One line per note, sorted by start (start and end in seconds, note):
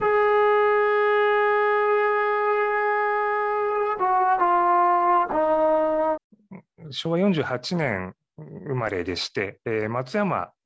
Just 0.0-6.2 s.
0.00 3.97 G#4
3.99 4.39 F#4
4.39 5.27 F4
5.32 6.18 D#4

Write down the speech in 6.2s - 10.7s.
昭和48年生まれでして、えー、松山、